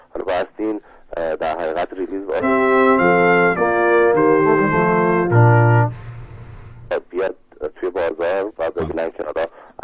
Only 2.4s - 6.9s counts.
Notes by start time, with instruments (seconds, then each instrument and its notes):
2.40 trombone C4, tuba C4, horn G4, trumpet E5
2.98 tuba F3, horn A4, trumpet F5
3.55 trombone A#3, tuba A#3, horn F4, trumpet D5
4.13 tuba D#3, horn G4, trumpet C5
4.43 trombone A3
4.59 trombone G3
4.68 tuba F3, trombone A3, horn F4
5.30 tuba A#2, trombone D4, trumpet A#4